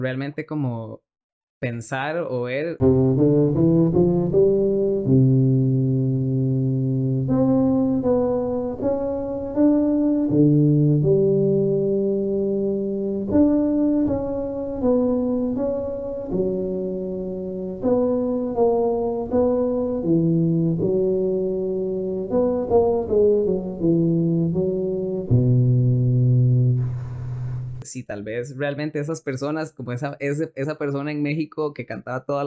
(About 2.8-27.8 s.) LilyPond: \new Staff \with { instrumentName = "tuba" } { \time 4/4 \tempo 4 = 80 c8 d8 e8 f8 g4 c4~ | c2 c'4 b4 | cis'4 d'4 d4 g4~ | g2 d'4 cis'4 |
b4 cis'4 fis2 | b4 ais4 b4 e4 | fis2 b8 ais8 gis8 fis8 | e4 fis4 b,2 | }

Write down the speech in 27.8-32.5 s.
si tal vez realmente esas personas, como esa, ese- esa persona en México que cantaba todas